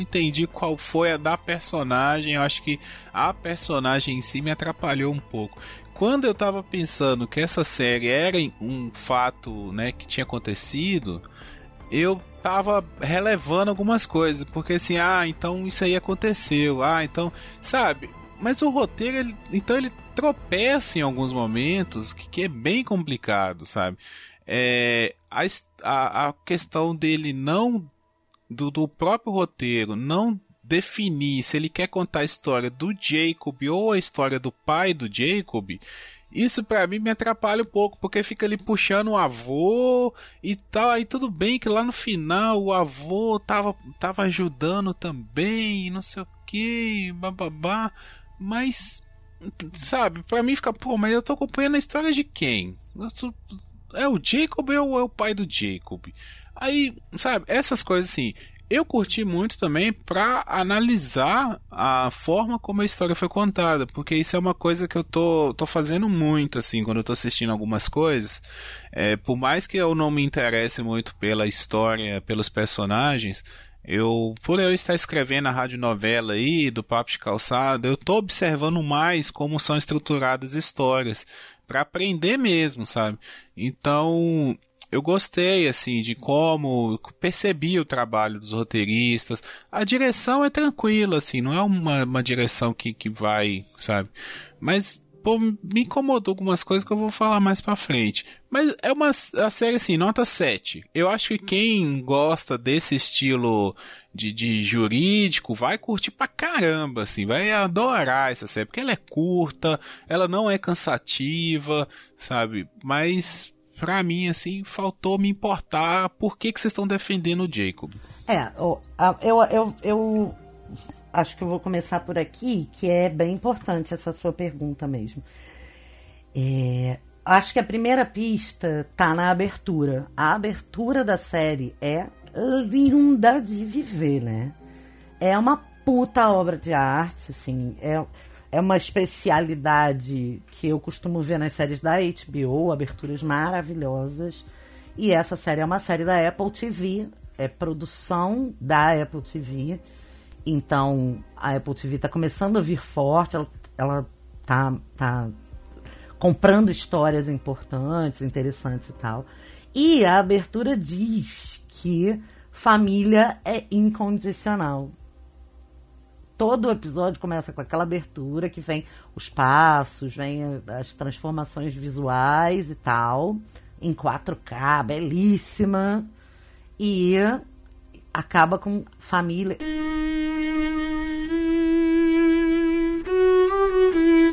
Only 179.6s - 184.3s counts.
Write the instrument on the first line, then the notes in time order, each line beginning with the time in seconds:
viola
179.60 D#4
181.29 E4
183.06 F#4
183.48 G4
183.70 F#4
183.93 E4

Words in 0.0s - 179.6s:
entendi qual foi a da personagem. Eu acho que a personagem em si me atrapalhou um pouco quando eu tava pensando que essa série era um fato, né, que tinha acontecido, eu tava relevando algumas coisas, porque assim, ah, então isso aí aconteceu, ah, então, sabe? Mas o roteiro, ele, então ele tropeça em alguns momentos que, que é bem complicado, sabe? É, a, a, questão dele não do, do próprio roteiro não definir se ele quer contar a história do Jacob ou a história do pai do Jacob, isso para mim me atrapalha um pouco, porque fica ali puxando o avô e tal. Aí tudo bem que lá no final o avô tava, tava ajudando também, não sei o que, bababá. Mas, sabe, para mim fica, pô, mas eu tô acompanhando a história de quem? Tô, é o Jacob ou é o pai do Jacob? Aí, sabe, essas coisas assim eu curti muito também para analisar a forma como a história foi contada, porque isso é uma coisa que eu tô, tô fazendo muito, assim, quando eu tô assistindo algumas coisas. É, por mais que eu não me interesse muito pela história, pelos personagens, eu, por eu estar escrevendo a rádio novela aí, do Papo de Calçada, eu tô observando mais como são estruturadas histórias, para aprender mesmo, sabe? Então, eu gostei, assim, de como percebi o trabalho dos roteiristas. A direção é tranquila, assim, não é uma, uma direção que, que vai, sabe? Mas, pô, me incomodou algumas coisas que eu vou falar mais pra frente. Mas é uma a série, assim, nota 7. Eu acho que quem gosta desse estilo de, de jurídico vai curtir pra caramba, assim, vai adorar essa série, porque ela é curta, ela não é cansativa, sabe? Mas pra mim, assim, faltou me importar por que, que vocês estão defendendo o Jacob. É, eu, eu, eu acho que eu vou começar por aqui, que é bem importante essa sua pergunta mesmo. É, acho que a primeira pista tá na abertura. A abertura da série é linda de viver, né? É uma puta obra de arte, assim. É, é uma especialidade que eu costumo ver nas séries da HBO, aberturas maravilhosas. E essa série é uma série da Apple TV, é produção da Apple TV. Então a Apple TV está começando a vir forte, ela, ela tá, tá comprando histórias importantes, interessantes e tal. E a abertura diz que família é incondicional todo o episódio começa com aquela abertura que vem os passos, vem as transformações visuais e tal, em 4K, belíssima. E acaba com família